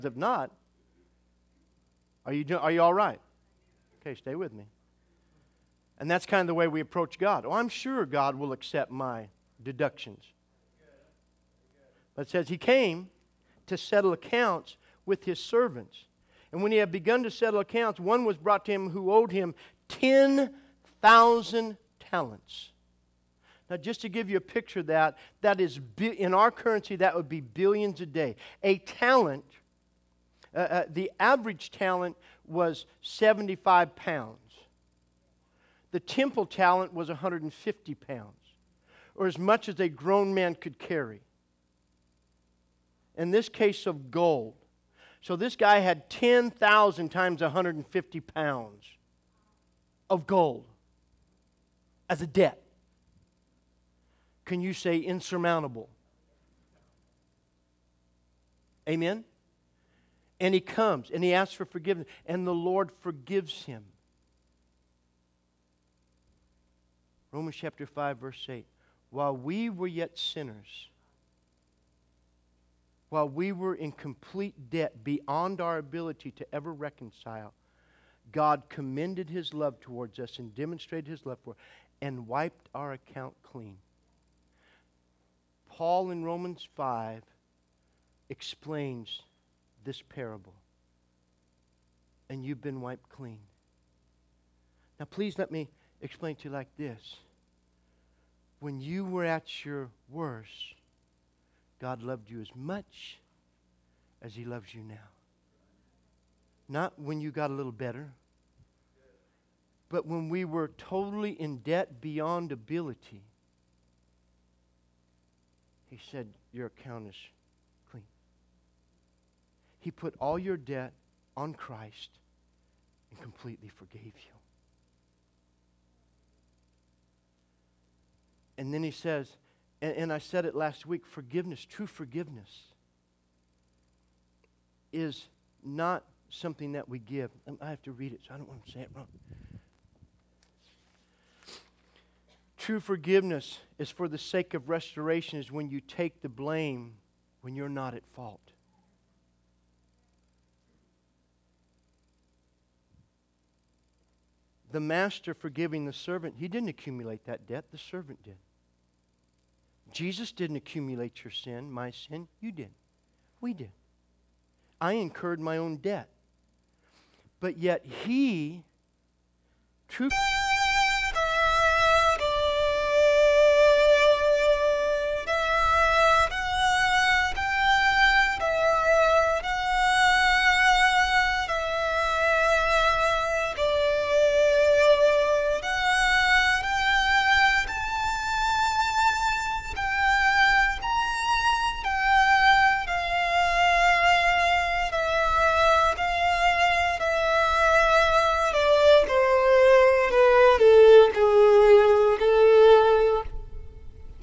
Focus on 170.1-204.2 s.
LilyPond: \new Staff \with { instrumentName = "violin" } { \time 4/4 \tempo 4 = 58 g''4 e''4 d''2~ | d''4 e''4 fis''4 g''4 | e''4 fis''2 e''4~ | e''4 d''2 fis''4 |
g''4 a''2 g''4 | ais''4 g''4 f''2 | e''4 f''4 e''4. d''8 | c''4 b'8 a'8 gis'4 a'4 | }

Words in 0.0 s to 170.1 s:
if not, are you, do, are you all right? Okay, stay with me. And that's kind of the way we approach God. Oh, I'm sure God will accept my deductions. But it says he came to settle accounts with his servants. And when he had begun to settle accounts, one was brought to him who owed him 10,000 talents. Now, just to give you a picture of that, that is, in our currency, that would be billions a day. A talent, uh, uh, the average talent was 75 pounds. The temple talent was 150 pounds, or as much as a grown man could carry. In this case of gold. So this guy had 10,000 times 150 pounds of gold as a debt can you say insurmountable? Amen? And he comes and he asks for forgiveness, and the Lord forgives him. Romans chapter 5, verse 8. While we were yet sinners, while we were in complete debt beyond our ability to ever reconcile, God commended his love towards us and demonstrated his love for us and wiped our account clean. Paul in Romans 5 explains this parable. And you've been wiped clean. Now, please let me explain to you like this. When you were at your worst, God loved you as much as He loves you now. Not when you got a little better, but when we were totally in debt beyond ability. He said, Your account is clean. He put all your debt on Christ and completely forgave you. And then he says, and, and I said it last week forgiveness, true forgiveness, is not something that we give. I have to read it, so I don't want to say it wrong. True forgiveness is for the sake of restoration, is when you take the blame when you're not at fault. The master forgiving the servant, he didn't accumulate that debt, the servant did. Jesus didn't accumulate your sin, my sin, you did. We did. I incurred my own debt. But yet, He, true